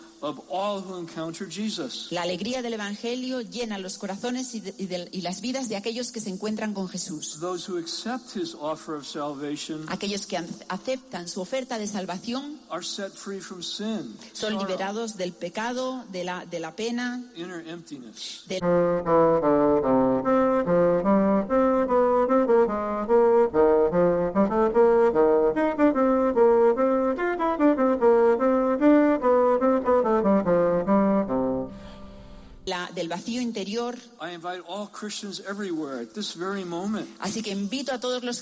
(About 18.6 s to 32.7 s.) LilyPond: \new Staff \with { instrumentName = "bassoon" } { \time 4/4 \tempo 4 = 147 f4 e4 d4 c4 | c'4 f4 g4 c'4 | b4 c'8 ais8 gis4 ais4 | dis4 f4 g8 a8 ais4 |
dis4 dis'8 d'8 c'4 ais4 | c'4 f'8 e'8 d'8 c'8 ais4 | c'4 d'4 b4 c'8 b8 | a8 g8 f4 g4 c4 | }